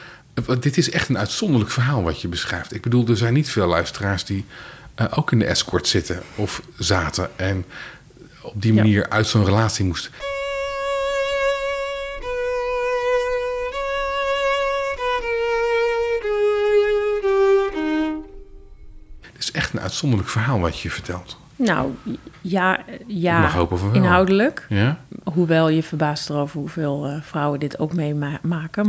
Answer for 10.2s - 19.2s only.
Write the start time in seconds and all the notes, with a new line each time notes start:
10.20 C#5
12.22 B4
13.71 C#5
14.97 B4
15.21 A#4
16.21 G#4
17.21 G4
17.73 D#4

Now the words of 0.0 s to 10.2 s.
eh, want Dit is echt een uitzonderlijk verhaal wat je beschrijft. Ik bedoel, er zijn niet veel luisteraars die eh, ook in de escort zitten of zaten. En op die Ja. manier uit zo'n relatie moesten.